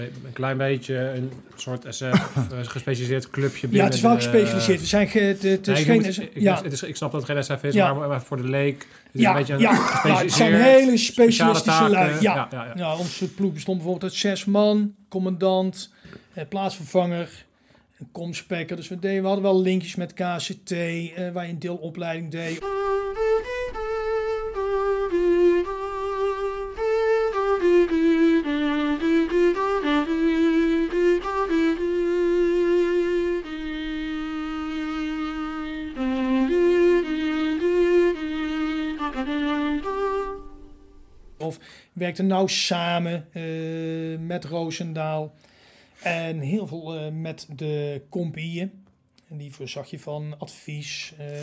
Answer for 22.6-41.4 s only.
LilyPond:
\new Staff \with { instrumentName = "viola" } { \time 4/4 \tempo 4 = 108 g'4 a'8 b'8 a'4. g'8~ | g'8 f'4 g'2 a'8~ | a'8 g'8 f'8 e'4 d'4 e'8 | f'8 g'8 d'8 e'4. f'8 g'8 |
e'8 f'2. dis'8~ | dis'1 | c'4 f'4 dis'4 f'4 | dis'4. d'16 c'16 d'4 g'4 | }